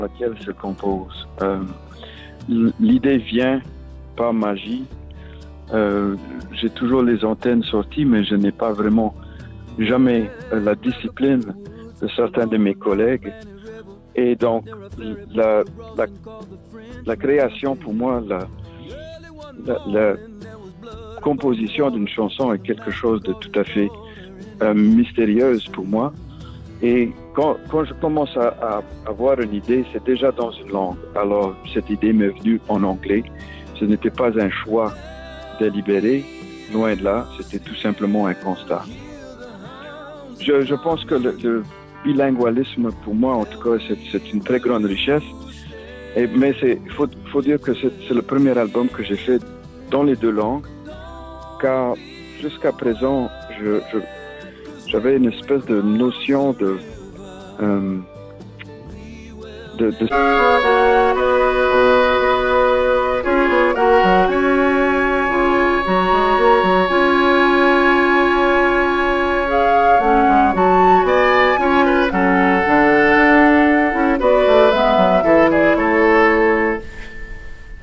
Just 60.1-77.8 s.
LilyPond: <<
  \new Staff \with { instrumentName = "flute" } { \time 4/4 \tempo 4 = 115 f''4 fis''4 dis''2~ | dis''2 cis''4 fis''4 | gis''2. ais''4~ | ais''4 gis''2.~ |
gis''2 f''4 fis''4 | a''4 gis''2 fis''4~ | fis''2. d''4 | e''4. d''8 cis''2 | }
  \new Staff \with { instrumentName = "oboe" } { \time 4/4 cis''2 b'2~ | b'2 gis'4 ais'4 | cis''1~ | cis''1~ |
cis''1~ | cis''4 d''4 cis''8 b'8 a'4~ | a'2. b'4~ | b'4 a'8 gis'8 a'2 | }
  \new Staff \with { instrumentName = "clarinet" } { \time 4/4 gis'4 fis'2.~ | fis'2 f'4 fis'4~ | fis'2 f'4 fis'4~ | fis'4 f'2.~ |
f'2 gis'4 cis'4 | fis'2 f'4 cis'4 | d'2~ d'8 e'8 fis'4 | b4 e'2. | }
  \new Staff \with { instrumentName = "bassoon" } { \time 4/4 cis'8 b8 ais4 b4 b,4 | b2 cis'8 b8 ais8 fis8 | cis'2 cis4 fis8 gis8 | ais8 fis8 cis'2.~ |
cis'2. a8 gis8 | fis4 b4 cis'4 fis4 | d4 d'4. cis'8 b8 a8 | gis8 fis8 e4 a2 | }
>>